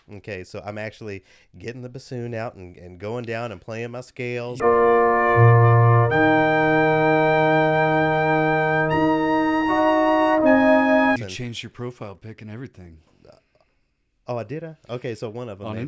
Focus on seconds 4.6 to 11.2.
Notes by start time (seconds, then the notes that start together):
4.60 A#3 F4 A#4 D5
5.35 A#2
6.09 D#3 D#4 G5
8.89 D#4 A#5
9.68 F#4 D#5
10.39 C4 D#4 G#5